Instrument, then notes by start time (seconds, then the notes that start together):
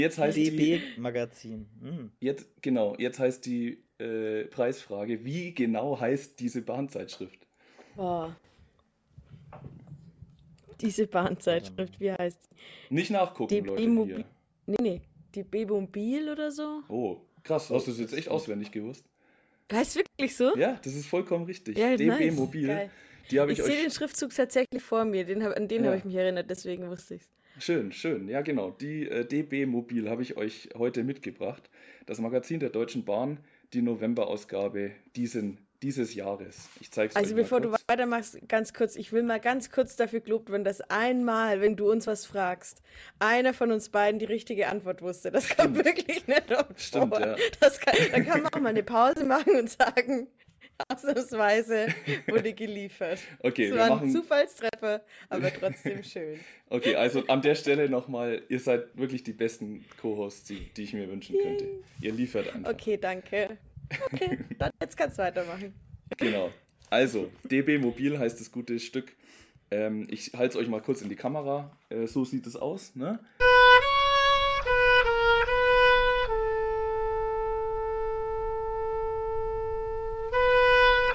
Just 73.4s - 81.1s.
oboe
73.40 B4
73.80 C#5
74.65 B4
75.04 A#4
75.46 B4
76.28 A4
80.31 B4